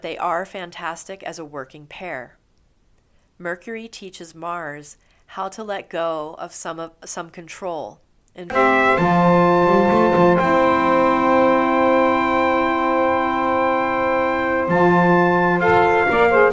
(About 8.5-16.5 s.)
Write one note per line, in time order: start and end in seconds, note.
8.50 8.97 C4
8.50 8.97 G4
8.50 16.08 C5
8.50 8.97 E5
8.97 9.66 F3
8.97 10.37 F4
8.97 10.36 A5
9.66 9.89 G3
9.91 10.14 A3
10.15 10.39 F3
10.38 14.68 C4
10.38 14.68 E4
10.38 14.68 G5
14.68 15.60 F3
14.68 15.60 F4
14.68 15.59 A5
15.59 16.07 F4
15.59 16.06 A4
15.59 16.52 F5
16.08 16.52 A#3
16.08 16.31 A#4
16.08 16.29 D5
16.29 16.52 G#4
16.29 16.52 C5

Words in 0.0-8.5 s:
they are fantastic as a working pair. Mercury teaches Mars how to let go of some, of, some control in